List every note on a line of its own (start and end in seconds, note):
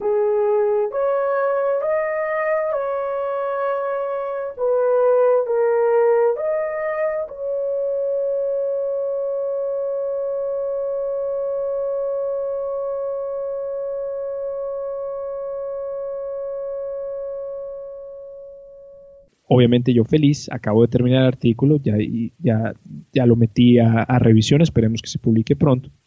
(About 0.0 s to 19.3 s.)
0.00 0.91 G#4
0.91 1.81 C#5
1.81 2.72 D#5
2.72 4.54 C#5
4.57 5.46 B4
5.46 6.36 A#4
6.36 7.27 D#5
7.28 19.28 C#5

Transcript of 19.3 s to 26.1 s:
Obviamente yo feliz, acabo de terminar el artículo, ya, ya, ya lo metí a revisión, esperemos que se publique pronto.